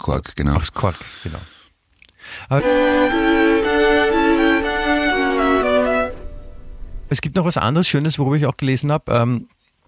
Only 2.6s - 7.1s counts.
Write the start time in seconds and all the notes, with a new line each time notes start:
2.60 B3 D4 B4 G5
3.09 C#4 E4 A4
3.64 D4 F#5
4.11 C#4 E4 A5
4.37 G5
4.61 D4 F#5
5.09 A#3 C#4 F#4
5.37 E5
5.60 B3 D5
5.85 E5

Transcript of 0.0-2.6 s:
Kork, genau. Ach, das Kork, genau. Aber